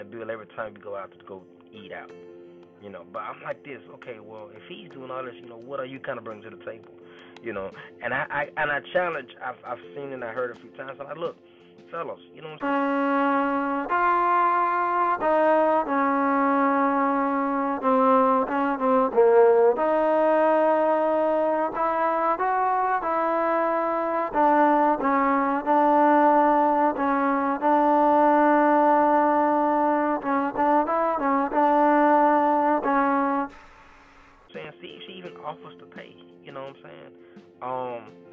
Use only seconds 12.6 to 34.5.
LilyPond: \new Staff \with { instrumentName = "trombone" } { \time 4/4 \tempo 4 = 92 cis'2 f'2 | dis'4 cis'2. | c'4 cis'8 c'8 ais4 dis'4~ | dis'2 e'4 fis'4 |
e'2 d'4 cis'4 | d'2 cis'4 d'4~ | d'2. cis'8 d'8 | e'8 cis'8 d'2 cis'4 | }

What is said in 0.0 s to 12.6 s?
bill every time you go out to go eat out." You know, but I'm like this. Okay, well, if he's doing all this, you know, what are you kind of bringing to the table? You know, and I, I and I challenge. I've I've seen and I heard a few times. And I look, fellas, you know what